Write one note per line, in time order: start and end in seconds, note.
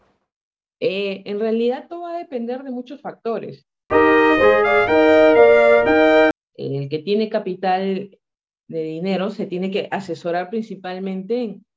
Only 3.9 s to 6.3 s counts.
3.90 4.39 D#4
3.90 4.37 G4
3.90 4.37 A#4
3.90 4.63 D#5
4.37 4.87 G#3
4.37 4.87 G#4
4.37 4.62 C5
4.63 4.88 D5
4.63 4.87 F5
4.87 5.35 D#4
4.87 6.31 A#4
4.87 5.36 D#5
4.87 5.35 G5
5.35 5.84 A#3
5.35 5.84 D5
5.35 5.83 F5
5.84 6.31 D#4
5.84 6.31 D#5
5.84 6.31 G5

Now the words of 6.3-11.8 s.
El que tiene capital de dinero se tiene que asesorar principalmente